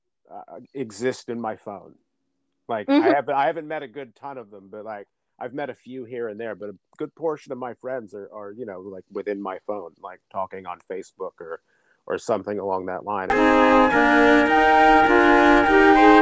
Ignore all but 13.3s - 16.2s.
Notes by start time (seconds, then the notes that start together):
13.30 C4 D#4 G#4 G#5
13.89 A#3 D4 A#4
14.46 D#4 G5
15.05 D4 F4 G#5
15.65 D#4 G4 G5
15.95 G#4 C5